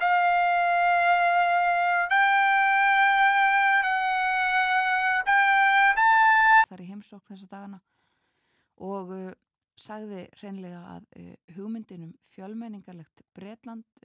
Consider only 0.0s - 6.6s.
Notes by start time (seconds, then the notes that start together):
0.00 F5
2.10 G5
3.82 F#5
5.25 G5
5.96 A5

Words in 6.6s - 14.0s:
þar í heimsókn þessa dagana. Og uh, sagði reynlega að uh, hugmyndinum fjölmenningarlegt Breitland